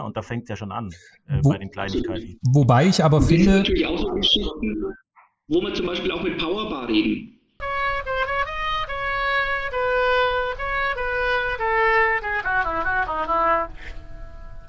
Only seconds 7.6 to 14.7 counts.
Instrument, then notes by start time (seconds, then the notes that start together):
oboe
7.60 C#5
8.05 C5
8.26 C#5
8.45 D#5
8.87 C#5
9.71 B4
10.58 C#5
10.95 B4
11.58 A4
12.22 G#4
12.44 F#4
12.64 E4
12.84 F#4
13.06 D#4
13.26 E4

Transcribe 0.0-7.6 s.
Und da fängt es ja schon an äh, Wo, bei den Kleinigkeiten. Wobei ich aber finde. Das natürlich auch so Geschichten, wo wir zum Beispiel auch mit Powerbar reden